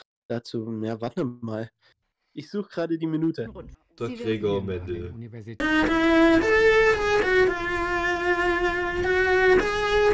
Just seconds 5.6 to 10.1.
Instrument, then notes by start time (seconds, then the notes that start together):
cello
5.60 D#4
5.87 E4
6.41 A4
6.94 G#4
7.22 F#4
7.47 F4
9.04 F#4
9.59 G#4